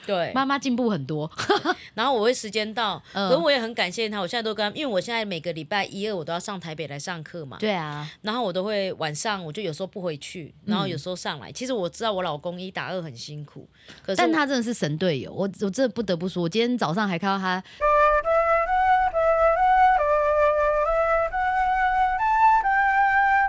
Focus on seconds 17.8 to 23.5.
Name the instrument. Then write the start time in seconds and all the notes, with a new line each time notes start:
flute
17.80 D5
18.23 E5
18.66 F#5
19.12 E5
19.56 F#5
19.97 D5
20.85 E5
21.30 F#5
22.18 A5
22.63 G5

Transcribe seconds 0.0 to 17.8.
对。妈妈进步很多，然后我会时间到，嗯可是我也很感谢他。我现在都跟他，因为我现在每个礼拜一二我都要上台北来上课嘛。对啊，然后我都会晚上，我就有时候不回去，然后有时候上来。其实我知道我老公一打二很辛苦，可是但他真的是神队友，我我真的不得不说，我今天早上还看到他